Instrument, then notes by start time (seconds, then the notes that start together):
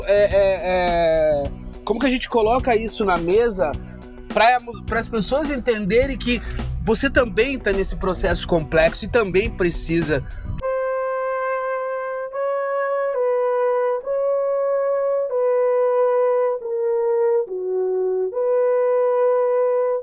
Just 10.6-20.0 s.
horn
10.61 C5
12.31 C#5
13.14 B4
14.03 C#5
15.29 B4
16.61 A#4
17.47 F#4
18.31 B4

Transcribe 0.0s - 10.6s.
é, é, é... como que a gente coloca isso na mesa para as pessoas entenderem que você também está nesse processo complexo e também precisa